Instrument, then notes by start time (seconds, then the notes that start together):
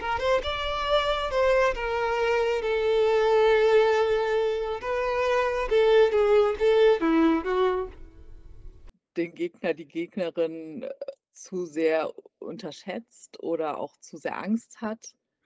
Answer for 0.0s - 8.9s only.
violin
0.00 A#4
0.19 C5
0.43 D5
1.30 C5
1.74 A#4
2.62 A4
4.81 B4
5.69 A4
6.11 G#4
6.59 A4
7.01 E4
7.44 F#4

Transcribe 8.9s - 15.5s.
den Gegner, die Gegnerin äh, zu sehr unterschätzt oder auch zu sehr Angst hat,